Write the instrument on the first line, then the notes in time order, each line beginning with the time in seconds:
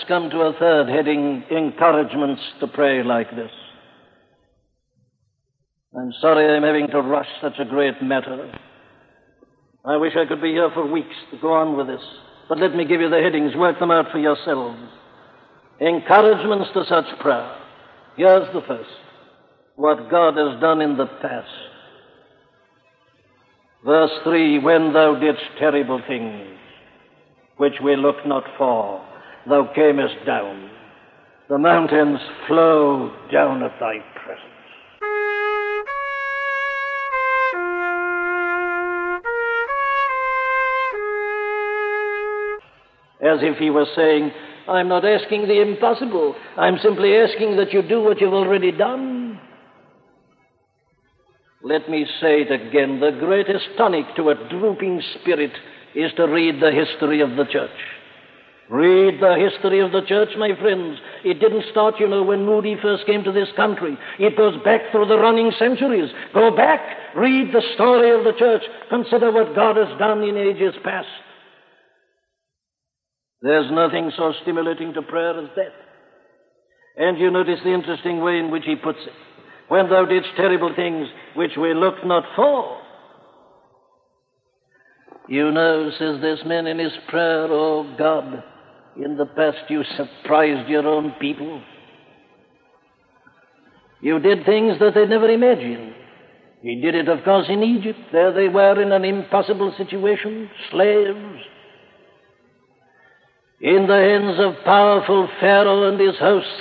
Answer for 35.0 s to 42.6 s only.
trumpet
35.01 G#4
35.86 C#5
37.11 C5
37.53 F4
39.24 A#4
39.67 C#5
40.08 C5
40.93 G#4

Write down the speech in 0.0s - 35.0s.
come to a third heading encouragements to pray like this. I'm sorry I'm having to rush such a great matter. I wish I could be here for weeks to go on with this. But let me give you the headings. Work them out for yourselves. Encouragements to such prayer. Here's the first. What God has done in the past. Verse 3 When thou didst terrible things, which we looked not for, thou camest down. The mountains flow down at thy presence.